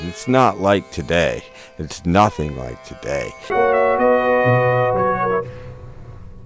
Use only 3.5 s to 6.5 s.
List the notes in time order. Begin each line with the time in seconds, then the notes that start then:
3.50 A#3 F#4 C#5 F#5
3.72 E5
3.97 B3 B4 D#5
4.44 B2
4.93 F#3 C#5
5.21 A#4
5.30 E4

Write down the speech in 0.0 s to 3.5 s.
It's not like today. It's nothing like today.